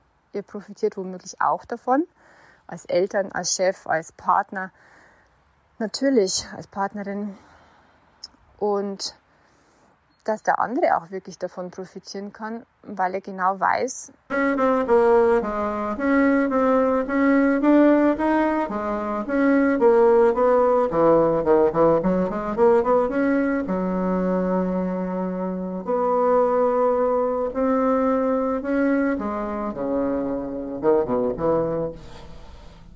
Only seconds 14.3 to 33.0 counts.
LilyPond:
\new Staff \with { instrumentName = "bassoon" } { \time 4/4 \tempo 4 = 109 cis'8 c'8 ais4 gis4 cis'4 | c'4 cis'4 d'4 dis'4 | gis4 cis'4 ais4 b4 | e4 dis8 e8 fis8 gis8 ais8 b8 |
cis'4 fis2.~ | fis4 b2. | c'2 cis'4 gis4 | cis2 dis8 b,8 e4 | }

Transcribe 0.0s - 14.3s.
Ihr profitiert womöglich auch davon als Eltern, als Chef, als Partner, natürlich als Partnerin und dass der andere auch wirklich davon profitieren kann, weil er genau weiß,